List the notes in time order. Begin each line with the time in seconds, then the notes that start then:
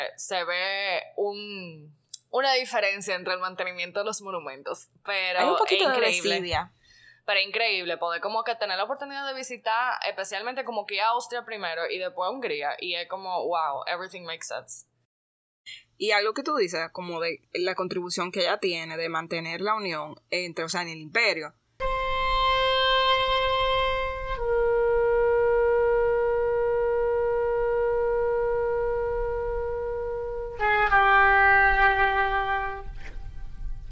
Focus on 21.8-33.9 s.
21.80 C5
24.37 A#4
30.59 G#4
30.90 G4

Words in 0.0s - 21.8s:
se ve un, una diferencia entre el mantenimiento de los monumentos, pero Hay un poquito es increíble, pero increíble poder como que tener la oportunidad de visitar, especialmente como que Austria primero y después Hungría, y es como, wow, everything makes sense. Y algo que tú dices, como de la contribución que ella tiene de mantener la unión entre, o sea, en el imperio,